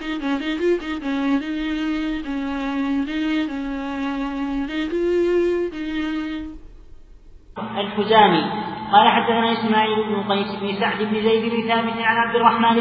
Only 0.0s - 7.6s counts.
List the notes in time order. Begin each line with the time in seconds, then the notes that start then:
0.00 D#4
0.20 C#4
0.40 D#4
0.58 F4
0.80 D#4
1.01 C#4
1.40 D#4
2.24 C#4
3.06 D#4
3.47 C#4
4.68 D#4
4.89 F4
5.72 D#4